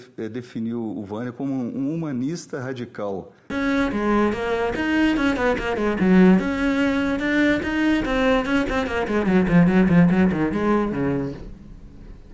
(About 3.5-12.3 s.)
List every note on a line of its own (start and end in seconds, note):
3.50 3.91 C#4
3.92 4.32 G#3
4.32 4.73 A#3
4.75 5.16 D#4
5.16 5.36 C#4
5.36 5.57 B3
5.58 5.76 A#3
5.76 5.97 G#3
6.00 6.39 F#3
6.39 7.19 C#4
7.19 7.60 D4
7.62 8.04 D#4
8.05 8.45 C4
8.45 8.66 C#4
8.69 8.86 C4
8.86 9.07 A#3
9.07 9.26 G#3
9.26 9.46 F#3
9.48 9.67 F3
9.67 9.88 F#3
9.88 10.09 F3
10.10 10.31 F#3
10.32 10.52 D#3
10.52 10.92 G#3
10.92 11.33 C#3